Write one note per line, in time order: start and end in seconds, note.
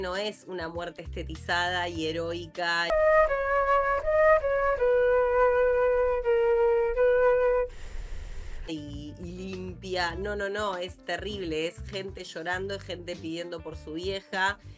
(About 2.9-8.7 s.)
2.90 3.27 D#5
3.28 4.01 C#5
4.02 4.39 D#5
4.40 4.77 C#5
4.77 6.23 B4
6.23 6.95 A#4
6.95 7.68 B4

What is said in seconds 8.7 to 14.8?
y, y limpia, no, no, no, es terrible, es gente llorando, es gente pidiendo por su vieja,